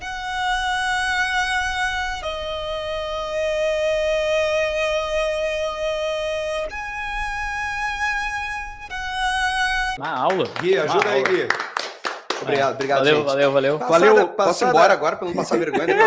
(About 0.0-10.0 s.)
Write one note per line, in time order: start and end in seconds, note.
0.00 2.22 F#5
2.22 6.67 D#5
6.70 8.89 G#5
8.89 9.97 F#5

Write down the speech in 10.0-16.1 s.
Uma aula. Gui, ajuda uma aí, Gui. Obrigado, obrigado, valeu, gente. Valeu, valeu, valeu. Passada, Posso ir embora agora para não passar vergonha?